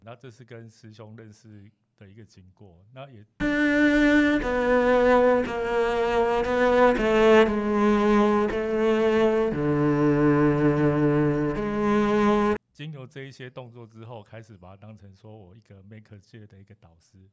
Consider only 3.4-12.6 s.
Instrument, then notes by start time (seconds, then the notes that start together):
cello
3.40 D4
4.42 B3
5.46 A#3
6.45 B3
6.97 A3
7.47 G#3
8.51 A3
9.52 D3
11.54 G#3